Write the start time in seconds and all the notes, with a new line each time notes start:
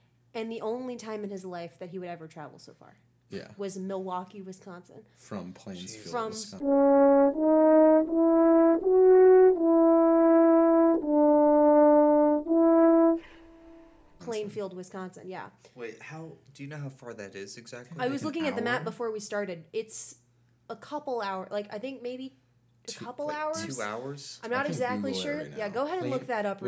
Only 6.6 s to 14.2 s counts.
6.60 C#4
7.33 D#4
8.07 E4
8.82 F#4
9.55 E4
11.01 D4
12.45 E4